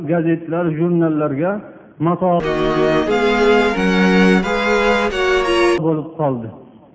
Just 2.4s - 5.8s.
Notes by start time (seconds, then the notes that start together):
2.40 D#3 A#3 F#4 D#5
3.06 G#3 B3 G#4 F5
3.71 F#3 C#4 A#4 F#5
4.42 G#3 G#4 B4 F5
5.10 A#3 F#4 C#5 F#5
5.43 F4 A#5